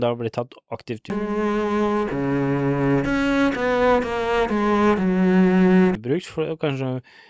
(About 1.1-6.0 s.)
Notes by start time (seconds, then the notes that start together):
1.10 G#3
2.11 C#3
3.04 C#4
3.55 B3
4.02 A#3
4.49 G#3
4.97 F#3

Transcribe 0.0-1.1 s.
da blir tatt aktivt